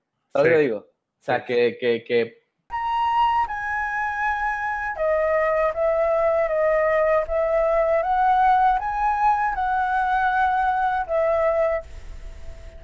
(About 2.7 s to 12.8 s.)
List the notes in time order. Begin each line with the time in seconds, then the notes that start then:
2.70 A#5
3.47 G#5
4.96 D#5
5.73 E5
6.48 D#5
7.27 E5
8.02 F#5
8.79 G#5
9.54 F#5
11.06 E5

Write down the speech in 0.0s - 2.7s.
¿Sabes Sí. lo que digo? O sea, Sí. que, que, que